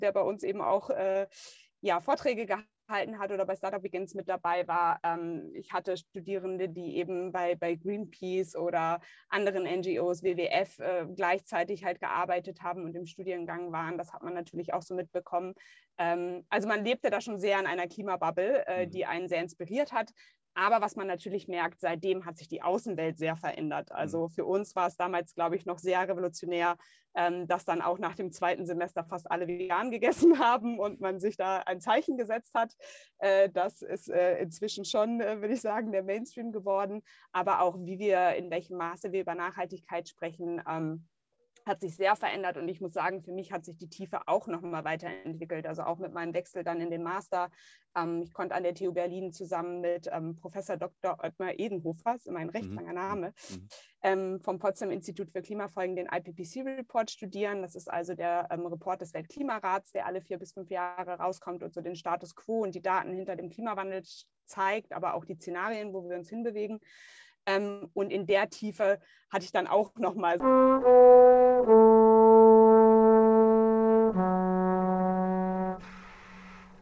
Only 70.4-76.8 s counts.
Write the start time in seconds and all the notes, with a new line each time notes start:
70.40 C4
70.80 B3
71.63 A3
74.13 F#3